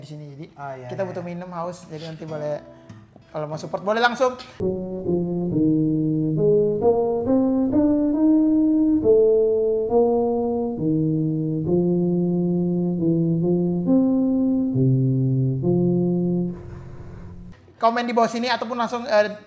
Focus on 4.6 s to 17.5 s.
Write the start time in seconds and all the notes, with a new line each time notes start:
4.60 F#3
5.06 F3
5.51 D#3
6.36 G#3
6.81 A#3
7.26 C4
7.72 D4
8.13 D#4
9.03 A3
9.89 A#3
10.77 D#3
11.66 F3
12.98 E3
13.42 F3
13.86 C4
14.74 C3
15.62 F3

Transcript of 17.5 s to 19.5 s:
komen di bawah sini ataupun langsung eh,